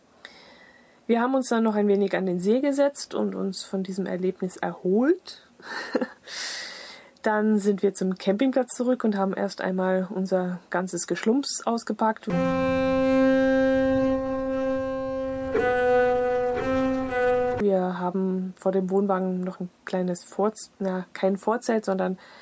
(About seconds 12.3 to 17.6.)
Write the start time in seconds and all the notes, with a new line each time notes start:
12.30 C4
15.58 B3
16.60 C4
17.09 B3